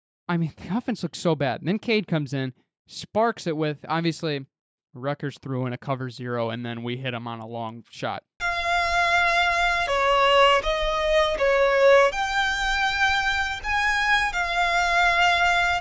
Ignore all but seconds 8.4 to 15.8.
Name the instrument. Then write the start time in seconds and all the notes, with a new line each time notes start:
violin
8.40 F5
9.87 C#5
10.63 D#5
11.38 C#5
12.12 G5
13.63 G#5
14.32 F5